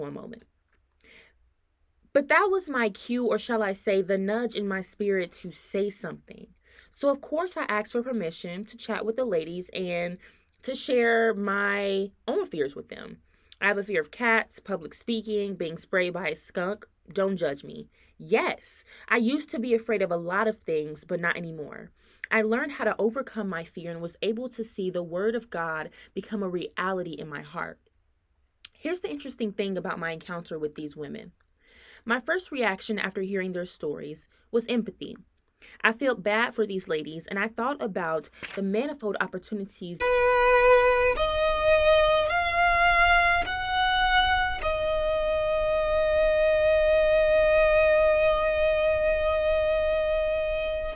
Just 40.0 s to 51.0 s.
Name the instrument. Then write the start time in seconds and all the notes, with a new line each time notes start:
violin
40.00 B4
41.16 D#5
42.29 F5
43.46 F#5
44.62 D#5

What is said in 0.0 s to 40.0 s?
one moment. But that was my cue, or shall I say, the nudge in my spirit to say something. So, of course, I asked for permission to chat with the ladies and to share my own fears with them. I have a fear of cats, public speaking, being sprayed by a skunk. Don't judge me. Yes, I used to be afraid of a lot of things, but not anymore. I learned how to overcome my fear and was able to see the Word of God become a reality in my heart. Here's the interesting thing about my encounter with these women. My first reaction after hearing their stories was empathy. I felt bad for these ladies and I thought about the manifold opportunities